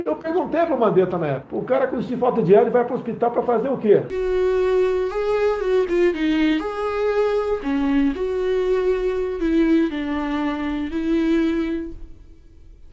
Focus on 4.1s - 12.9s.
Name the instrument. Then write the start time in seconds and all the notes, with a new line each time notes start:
viola
4.10 F#4
5.10 G#4
5.60 F#4
5.89 F4
6.14 D#4
6.59 G#4
7.62 C#4
8.15 F#4
9.40 E4
9.90 D4
10.91 E4